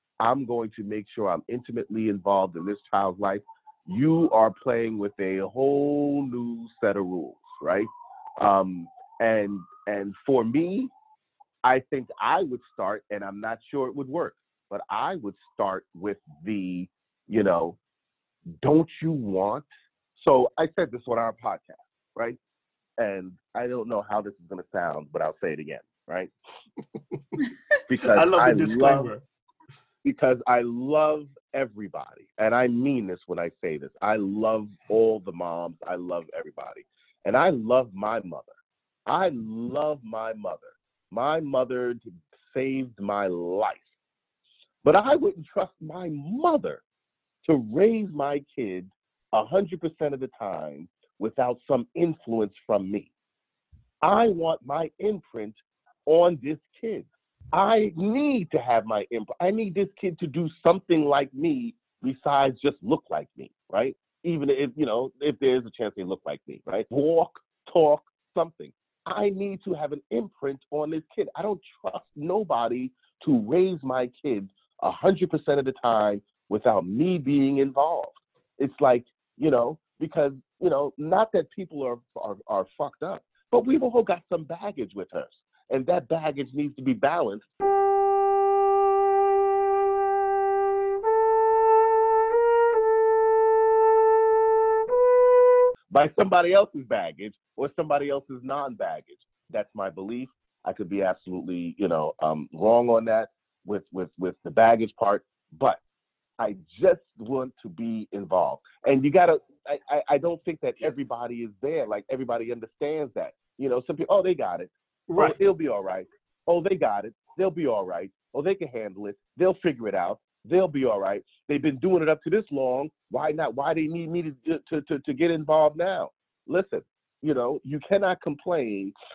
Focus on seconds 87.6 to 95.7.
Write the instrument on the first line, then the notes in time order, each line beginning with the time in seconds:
horn
87.60 G4
91.03 A4
92.30 A#4
92.73 A4
94.88 B4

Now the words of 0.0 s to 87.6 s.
I'm going to make sure I'm intimately involved in this child's life you are playing with a whole new set of rules, right? Um, and and for me, I think I would start, and I'm not sure it would work, but I would start with the, you know, don't you want? So I said this on our podcast, right? And I don't know how this is going to sound, but I'll say it again, right? because I love the love disclaimer. Because I love everybody. And I mean this when I say this. I love all the moms. I love everybody. And I love my mother. I love my mother. My mother saved my life. But I wouldn't trust my mother to raise my kids 100% of the time without some influence from me. I want my imprint on this kid. I need to have my input. I need this kid to do something like me besides just look like me, right? Even if, you know, if there's a chance they look like me, right? Walk, talk, something. I need to have an imprint on this kid. I don't trust nobody to raise my kids 100% of the time without me being involved. It's like, you know, because, you know, not that people are, are, are fucked up, but we've all got some baggage with us and that baggage needs to be balanced